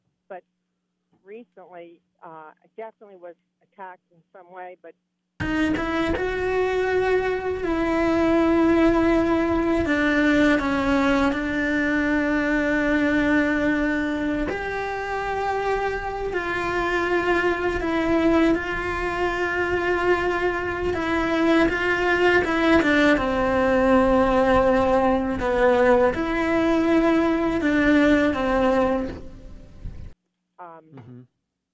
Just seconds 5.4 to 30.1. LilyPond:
\new Staff \with { instrumentName = "cello" } { \time 4/4 \tempo 4 = 81 dis'8 e'8 fis'2 e'4~ | e'2 d'4 cis'4 | d'1~ | d'16 g'2~ g'8 f'4~ f'16~ |
f'8. e'4 f'2~ f'16~ | f'4 e'4 f'4 e'8 d'8 | c'2. b4 | e'2 d'4 c'4 | }